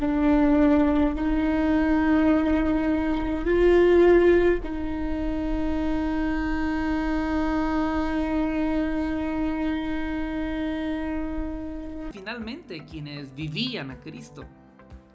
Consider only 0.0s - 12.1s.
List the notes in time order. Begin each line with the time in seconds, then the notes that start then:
0.00 D4
1.15 D#4
3.45 F4
4.63 D#4